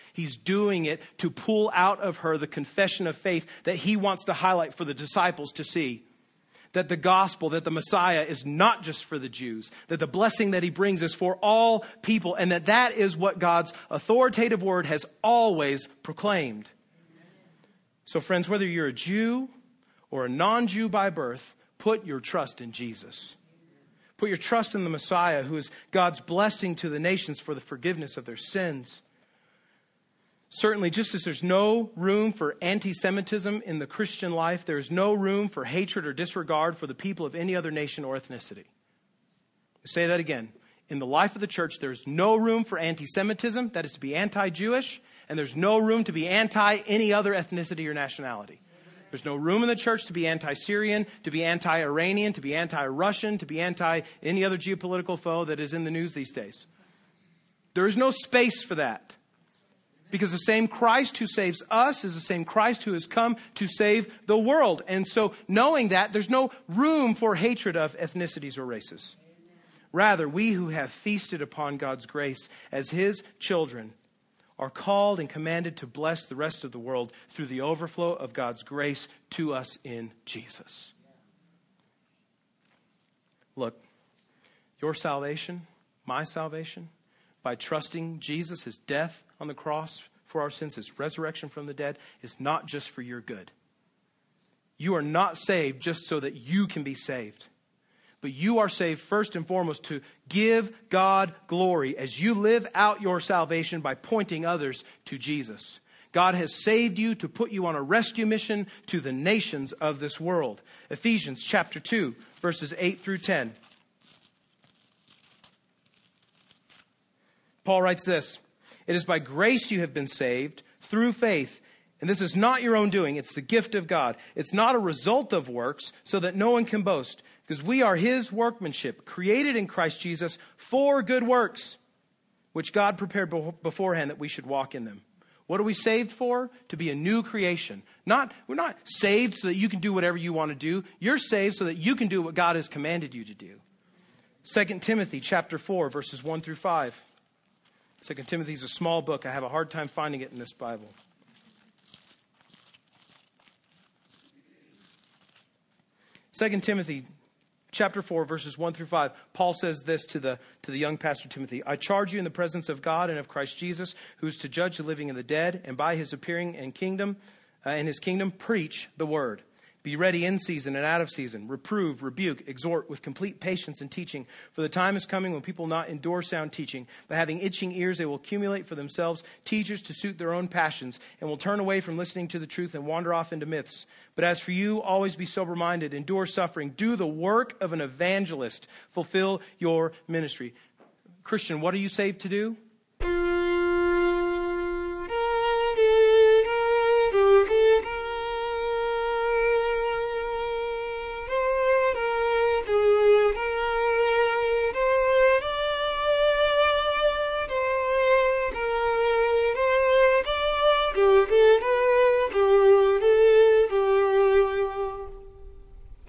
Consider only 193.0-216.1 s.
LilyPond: \new Staff \with { instrumentName = "violin" } { \time 4/4 \tempo 4 = 87 f'2. ais'4 | a'4 ais'4 g'8 a'8 ais'4~ | ais'1 | c''4 ais'4 gis'4 ais'4~ |
ais'4 c''4 d''2~ | d''4 c''4. ais'4. | c''4 d''4 g'8 a'8 b'4 | g'4 a'4 g'2 | }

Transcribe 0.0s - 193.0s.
He's doing it to pull out of her the confession of faith that he wants to highlight for the disciples to see. That the gospel, that the Messiah is not just for the Jews, that the blessing that he brings is for all people, and that that is what God's authoritative word has always proclaimed. So, friends, whether you're a Jew or a non Jew by birth, Put your trust in Jesus. Put your trust in the Messiah, who is God's blessing to the nations for the forgiveness of their sins. Certainly, just as there's no room for anti Semitism in the Christian life, there is no room for hatred or disregard for the people of any other nation or ethnicity. I say that again. In the life of the church, there's no room for anti Semitism, that is to be anti Jewish, and there's no room to be anti any other ethnicity or nationality. There's no room in the church to be anti Syrian, to be anti Iranian, to be anti Russian, to be anti any other geopolitical foe that is in the news these days. There is no space for that. Because the same Christ who saves us is the same Christ who has come to save the world. And so, knowing that, there's no room for hatred of ethnicities or races. Rather, we who have feasted upon God's grace as His children are called and commanded to bless the rest of the world through the overflow of God's grace to us in Jesus. Look, your salvation, my salvation, by trusting Jesus, his death on the cross for our sins, his resurrection from the dead, is not just for your good. You are not saved just so that you can be saved. But you are saved first and foremost to give God glory as you live out your salvation by pointing others to Jesus. God has saved you to put you on a rescue mission to the nations of this world. Ephesians chapter 2, verses 8 through 10. Paul writes this It is by grace you have been saved through faith. And this is not your own doing, it's the gift of God. It's not a result of works, so that no one can boast, because we are his workmanship, created in Christ Jesus for good works, which God prepared beforehand that we should walk in them. What are we saved for? To be a new creation. Not, we're not saved so that you can do whatever you want to do. You're saved so that you can do what God has commanded you to do. 2 Timothy chapter 4, verses 1 through 5. Second Timothy is a small book. I have a hard time finding it in this Bible. Second Timothy chapter 4 verses 1 through 5 paul says this to the to the young pastor timothy i charge you in the presence of god and of christ jesus who is to judge the living and the dead and by his appearing and kingdom uh, in his kingdom preach the word be ready in season and out of season. Reprove, rebuke, exhort with complete patience and teaching. For the time is coming when people will not endure sound teaching, but having itching ears, they will accumulate for themselves teachers to suit their own passions, and will turn away from listening to the truth and wander off into myths. But as for you, always be sober minded, endure suffering, do the work of an evangelist, fulfill your ministry. Christian, what are you saved to do?